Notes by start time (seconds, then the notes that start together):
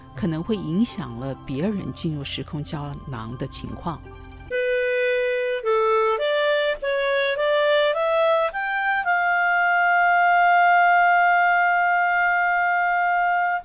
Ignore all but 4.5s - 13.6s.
4.51 B4
5.63 A4
6.18 D5
6.81 C#5
7.36 D5
7.93 E5
8.52 G5
9.04 F5